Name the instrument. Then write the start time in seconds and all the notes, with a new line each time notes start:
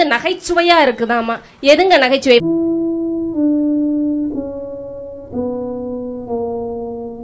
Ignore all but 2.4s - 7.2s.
tuba
2.40 E4
3.33 D4
4.34 C#4
5.33 B3
6.27 A#3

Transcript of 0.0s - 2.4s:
நகைச்சுவையாக இருக்குதாமா எதுங்க நகைச்சுவை?